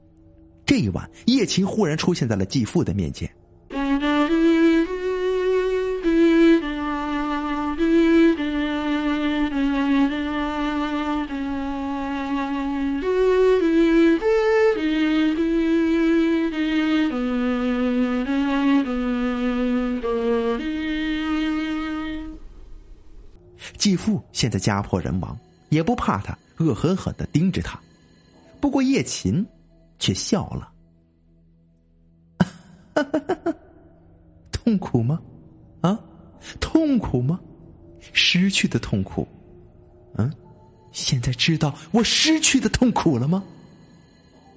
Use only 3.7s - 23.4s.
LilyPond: \new Staff \with { instrumentName = "viola" } { \time 4/4 \tempo 4 = 103 cis'8 d'8 e'4 fis'2 | e'4 d'2 e'4 | d'2 cis'4 d'4~ | d'4 cis'2. |
fis'4 e'4 a'4 dis'4 | e'2 dis'4 b4~ | b4 cis'4 b2 | ais4 dis'2. | }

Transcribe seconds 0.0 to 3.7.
这一晚，叶琴忽然出现在了继父的面前，